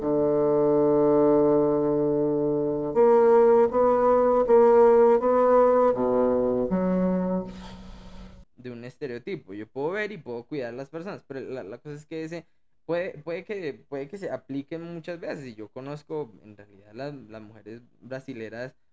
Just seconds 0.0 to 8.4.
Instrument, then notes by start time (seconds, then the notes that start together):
bassoon
0.00 D3
2.94 A#3
3.70 B3
4.46 A#3
5.19 B3
5.94 B2
6.69 F#3